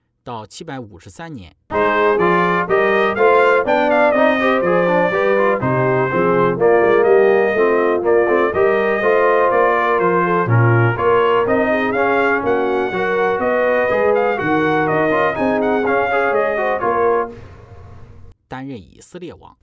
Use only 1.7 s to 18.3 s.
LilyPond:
<<
  \new Staff \with { instrumentName = "trumpet" } { \time 4/4 \tempo 4 = 123 c''4 d''4 dis''4 f''4 | g''8 f''8 dis''4 d''2 | c''2 d''4 dis''4~ | dis''4 d''4 dis''2 |
d''4 c''4 ais'4 cis''4 | dis''4 f''4 fis''2 | dis''4. f''8 fis''4 dis''4 | gis''8 fis''8 f''4 dis''4 cis''4 | }
  \new Staff \with { instrumentName = "horn" } { \time 4/4 gis'2 ais'4 c''4 | d''4. c''4. b'4 | g'4 gis'4 f'4 g'4 | f'2 ais'4 c''4~ |
c''8 ais'4 a'8 f'4 ais'4~ | ais'8 gis'4. fis'4 ais'4 | b'2 ais'2 | gis'4. cis''4 c''8 ais'4 | }
  \new Staff \with { instrumentName = "trombone" } { \time 4/4 dis'4 f'4 g'4 f'4 | d'4 dis'8 g'8 gis'8 d'8 g'8 f'8 | dis'4 c'4 ais2 | c'4 ais8 c'8 g'4 f'4~ |
f'2 cis'4 f'4 | dis'4 cis'2 fis'4~ | fis'4 gis'4 fis'4. f'8 | dis'4 cis'8 gis'4 fis'8 f'4 | }
  \new Staff \with { instrumentName = "tuba" } { \time 4/4 gis4 f4 g4 a4 | b4 c'4 f4 g4 | c4 f4 ais8 gis8 g4 | a4 ais8 a8 g4 a4 |
ais4 f4 ais,4 ais4 | c'4 cis'4 ais4 fis4 | b4 gis4 dis4 dis'8 cis'8 | c'4 cis'4 gis4 ais4 | }
>>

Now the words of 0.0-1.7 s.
到753年